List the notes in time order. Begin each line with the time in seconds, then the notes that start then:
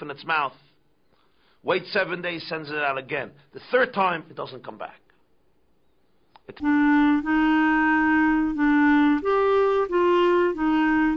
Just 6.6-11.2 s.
6.60 D4
7.22 D#4
8.54 D4
9.22 G4
9.89 F4
10.54 D#4